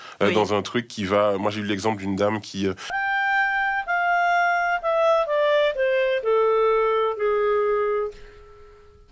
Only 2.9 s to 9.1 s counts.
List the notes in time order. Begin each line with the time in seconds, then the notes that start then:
2.90 G5
3.86 F5
4.81 E5
5.26 D5
5.74 C5
6.23 A4
7.16 G#4